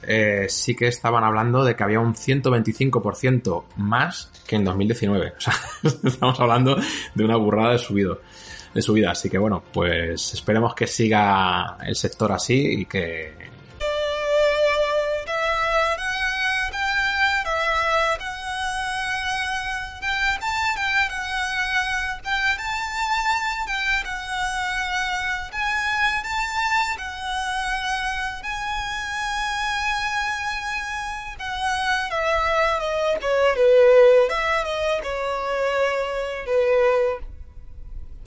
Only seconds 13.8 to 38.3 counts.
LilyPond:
\new Staff \with { instrumentName = "violin" } { \time 4/4 \tempo 4 = 82 d''2 e''4 fis''4 | g''4 e''4 fis''2~ | fis''8 g''8 a''8 g''8 fis''4. g''8 | a''4. g''8 fis''2 |
gis''4 a''4 fis''2 | gis''1 | fis''4 e''4 dis''8 cis''8 b'4 | e''8 dis''8 cis''2 b'4 | }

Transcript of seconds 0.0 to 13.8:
eh, sí que estaban hablando de que había un 125% más que en 2019. O sea, estamos hablando de una burrada de subido. De subida, así que bueno, pues esperemos que siga el sector así y que,